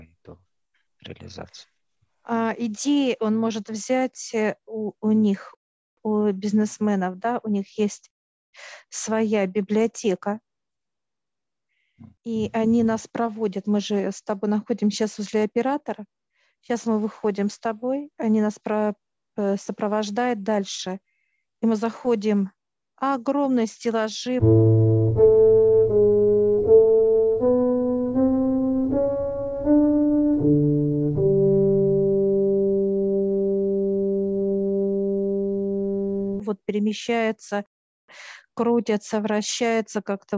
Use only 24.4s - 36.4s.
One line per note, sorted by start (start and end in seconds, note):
24.40 25.14 A2
25.16 25.88 A3
25.88 26.63 G#3
26.65 27.40 A3
27.40 28.14 B3
28.14 28.89 C4
28.91 29.64 C#4
29.64 30.39 D4
30.40 31.15 D3
31.16 36.40 G3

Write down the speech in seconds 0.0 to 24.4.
и до реализации. А идеи он может взять э, у, у них, у бизнесменов, да, у них есть своя библиотека, и они нас проводят. Мы же с тобой находимся сейчас возле оператора. Сейчас мы выходим с тобой, они нас про, э, сопровождают дальше. И мы заходим, а огромные стеллажи